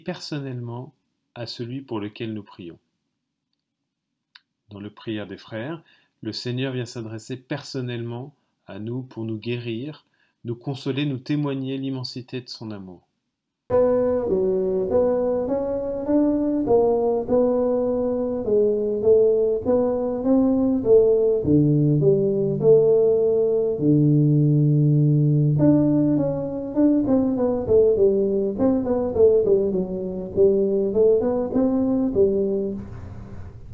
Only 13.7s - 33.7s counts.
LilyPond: \new Staff \with { instrumentName = "tuba" } { \time 4/4 \tempo 4 = 101 b4 fis4 b4 cis'4 | d'4 ais4 b2 | gis4 a4 b4 c'4 | a4 d4 g4 a4~ |
a4 d2. | d'4 cis'4 d'8 c'8 b8 a8 | g4 c'8 b8 a8 g8 fis4 | g4 a8 b8 c'4 g4 | }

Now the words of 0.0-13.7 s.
personnellement à celui pour lequel nous prions. Dans le prière des frères, le Seigneur vient s'adresser personnellement à nous pour nous guérir, nous consoler, nous témoigner l'immensité de son amour.